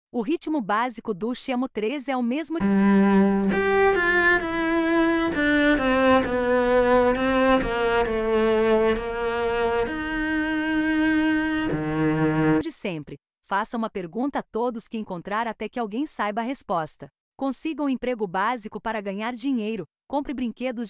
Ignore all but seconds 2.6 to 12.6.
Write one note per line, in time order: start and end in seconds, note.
2.60 3.50 G3
3.52 3.95 G4
3.95 4.40 F4
4.40 5.31 E4
5.34 5.77 D4
5.77 6.23 C4
6.24 7.15 B3
7.15 7.61 C4
7.61 8.05 A#3
8.05 8.96 A3
8.96 9.86 A#3
9.86 11.68 D#4
11.71 12.61 D#3